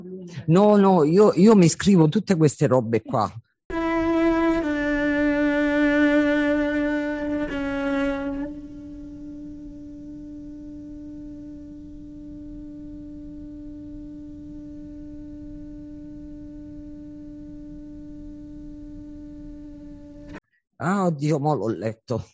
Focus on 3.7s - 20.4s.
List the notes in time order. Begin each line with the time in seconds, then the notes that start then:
3.70 E4
4.62 D4
7.50 C#4
8.44 D4